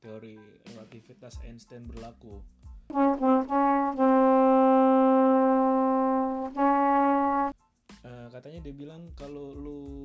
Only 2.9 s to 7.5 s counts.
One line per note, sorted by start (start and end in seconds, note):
2.90 3.16 C#4
3.18 3.44 C4
3.45 3.93 C#4
3.93 6.50 C4
6.52 7.52 C#4